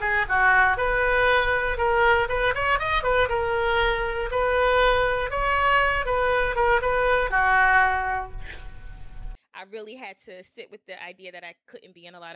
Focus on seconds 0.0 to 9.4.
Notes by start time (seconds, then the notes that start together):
0.00 G#4
0.28 F#4
0.77 B4
1.77 A#4
2.28 B4
2.54 C#5
2.79 D#5
3.03 B4
3.28 A#4
4.31 B4
5.30 C#5
6.05 B4
6.55 A#4
6.81 B4
7.30 F#4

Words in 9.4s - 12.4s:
I really had to sit with the idea that I couldn't be in a lot